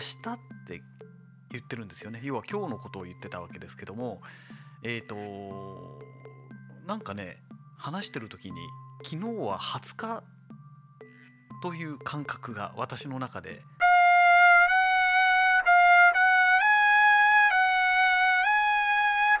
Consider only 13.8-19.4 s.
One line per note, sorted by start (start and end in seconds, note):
13.80 14.67 F5
14.67 15.61 F#5
15.65 16.12 F5
16.14 16.60 F#5
16.60 17.50 G#5
17.50 18.43 F#5
18.43 19.37 G#5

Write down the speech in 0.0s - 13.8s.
日って言ってるんですよね要は今日のことを言ってたわけですけどもえっ、ー、となんかね話してる時に 昨日は20日 という感覚が私の中で